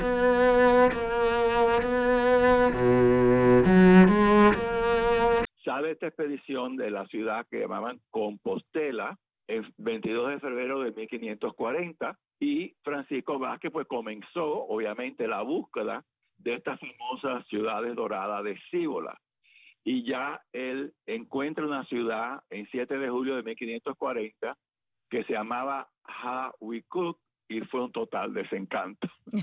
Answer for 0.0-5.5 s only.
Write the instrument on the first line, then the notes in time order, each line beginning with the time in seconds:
cello
0.00 B3
0.91 A#3
1.81 B3
2.73 B2
3.65 F#3
4.07 G#3
4.54 A#3